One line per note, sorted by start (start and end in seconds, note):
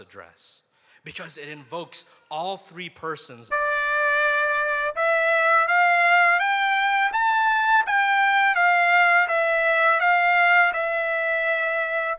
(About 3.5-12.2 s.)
3.50 4.95 D5
4.95 5.67 E5
5.67 6.39 F5
6.39 7.11 G5
7.12 7.85 A5
7.86 8.55 G5
8.55 9.27 F5
9.28 10.00 E5
10.00 10.72 F5
10.73 12.17 E5